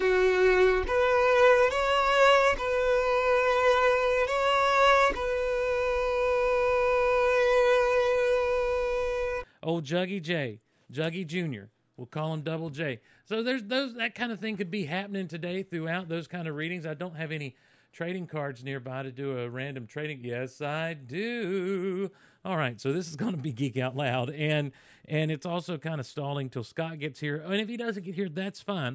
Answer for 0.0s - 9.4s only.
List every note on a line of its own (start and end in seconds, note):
0.00 0.84 F#4
0.87 1.70 B4
1.70 2.56 C#5
2.58 4.27 B4
4.27 5.12 C#5
5.15 9.43 B4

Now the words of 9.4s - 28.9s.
old juggy j juggy junior We'll call him Double J. So there's those that kind of thing could be happening today throughout those kind of readings. I don't have any trading cards nearby to do a random trading. Yes, I do. All right, so this is going to be geek out loud, and and it's also kind of stalling till Scott gets here. And if he doesn't get here, that's fine.